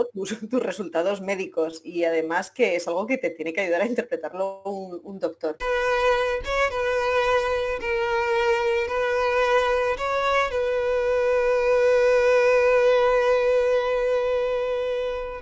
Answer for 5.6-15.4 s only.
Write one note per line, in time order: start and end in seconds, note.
5.60 6.41 B4
6.44 6.70 C#5
6.70 7.79 B4
7.80 8.87 A#4
8.87 9.96 B4
9.97 10.50 C#5
10.50 15.41 B4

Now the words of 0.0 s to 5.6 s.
Tus, resultados médicos y además que es algo que te tiene que ayudar a interpretarlo un, doctor.